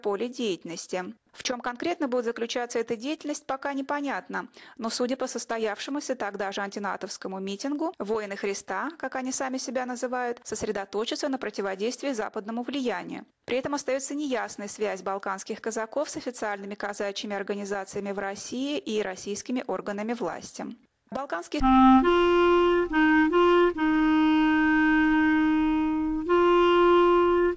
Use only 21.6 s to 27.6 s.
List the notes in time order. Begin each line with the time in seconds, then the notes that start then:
21.61 C4
22.02 F4
22.90 D#4
23.29 F4
23.75 D#4
26.25 F4